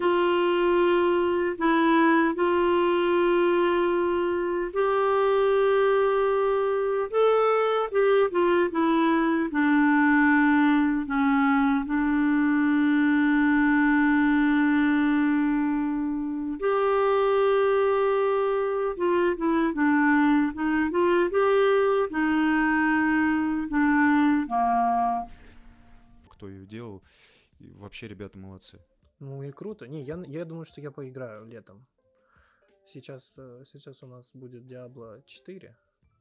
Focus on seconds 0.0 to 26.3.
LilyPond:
\new Staff \with { instrumentName = "clarinet" } { \time 4/4 \tempo 4 = 76 f'2 e'4 f'4~ | f'2 g'2~ | g'4 a'4 g'8 f'8 e'4 | d'2 cis'4 d'4~ |
d'1~ | d'4 g'2. | f'8 e'8 d'4 dis'8 f'8 g'4 | dis'2 d'4 ais4 | }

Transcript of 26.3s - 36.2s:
кто ее делал. И вообще, ребята молодцы. Ну и круто. Не, я, я думаю, что я поиграю летом. Сейчас, э, сейчас у нас будет Diablo 4